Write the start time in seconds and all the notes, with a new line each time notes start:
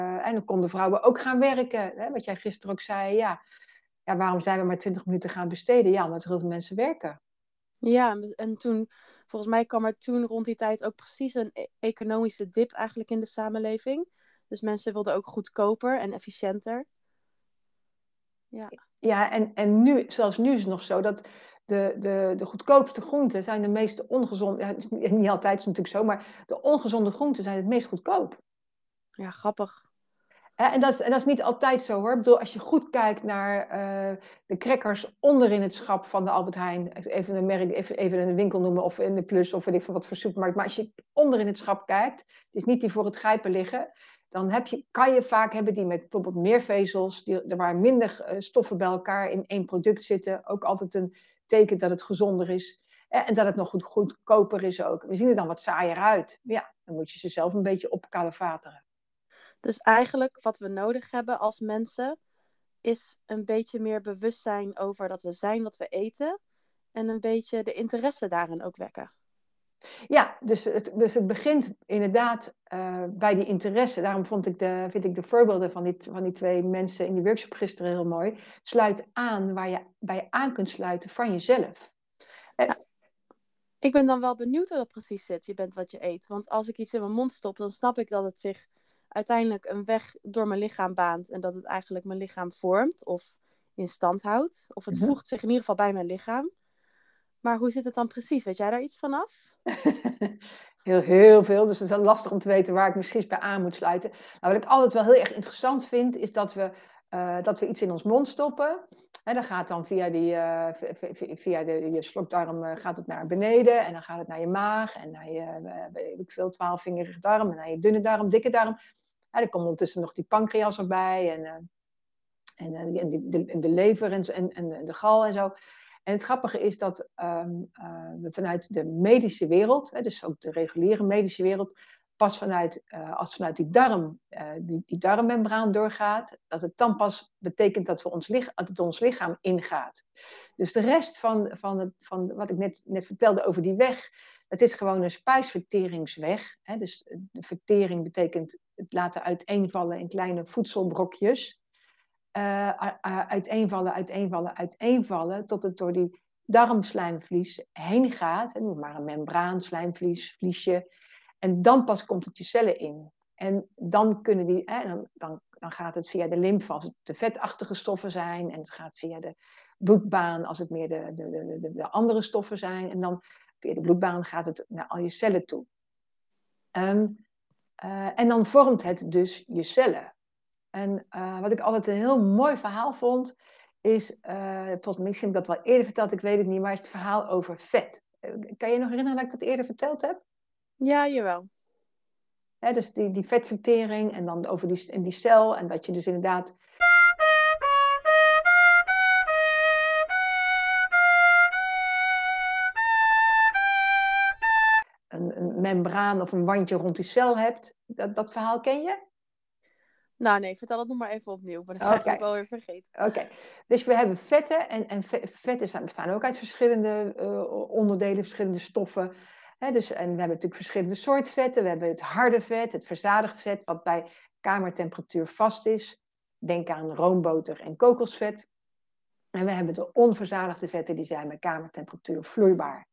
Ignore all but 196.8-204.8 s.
196.80 F5
197.19 D#5
197.61 C#5
198.04 D#5
198.44 F5
198.86 F#5
199.26 D#5
200.08 F#5
200.91 F5
201.51 F#5
202.75 A5
203.53 G5
204.41 A5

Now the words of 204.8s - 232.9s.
een, een membraan of een wandje rond die cel hebt. Dat, dat verhaal ken je? Nou nee, vertel het nog maar even opnieuw. Maar dat heb ik wel weer vergeten. Oké, dus we hebben vetten. En, en vetten bestaan ook uit verschillende uh, onderdelen, verschillende stoffen. dus, en we hebben natuurlijk verschillende soorten vetten. We hebben het harde vet, het verzadigd vet, wat bij kamertemperatuur vast is. Denk aan roomboter en kokosvet. En we hebben de onverzadigde vetten, die zijn bij kamertemperatuur vloeibaar.